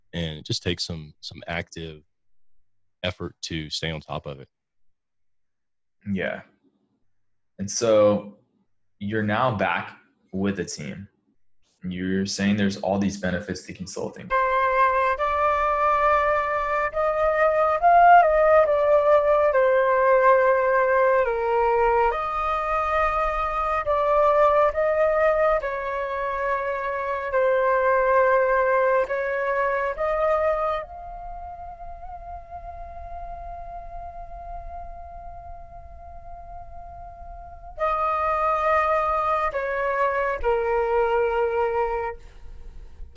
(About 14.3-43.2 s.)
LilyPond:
\new Staff \with { instrumentName = "flute" } { \time 4/4 \tempo 4 = 69 c''4 d''2 dis''4 | f''8 dis''8 d''4 c''2 | ais'4 dis''2 d''4 | dis''4 cis''2 c''4~ |
c''4 cis''4 dis''4 f''4~ | f''1~ | f''2. dis''4~ | dis''4 cis''4 ais'2 | }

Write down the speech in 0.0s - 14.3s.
And it just takes some some active effort to stay on top of it. Yeah. And so you're now back with a team you're saying there's all these benefits to consulting.